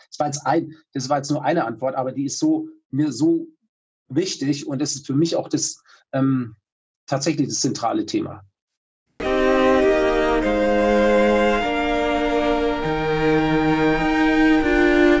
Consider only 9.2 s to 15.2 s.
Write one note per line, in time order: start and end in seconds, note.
9.20 9.82 C4
9.20 11.62 D#4
9.20 10.41 G4
9.20 10.40 D#5
9.82 10.43 A#3
10.41 11.63 G#3
10.41 11.60 C5
10.41 12.80 F5
11.60 12.82 A#3
11.60 12.82 D4
11.60 15.20 A#4
12.80 14.00 D#3
12.80 14.62 D#4
12.80 15.20 G5
14.00 14.61 D#4
14.61 15.20 D4
14.61 15.20 F4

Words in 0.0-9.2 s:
Das war jetzt ein, das war jetzt nur eine Antwort, aber die ist so mir so wichtig und das ist für mich auch das ähm, tatsächlich das zentrale Thema.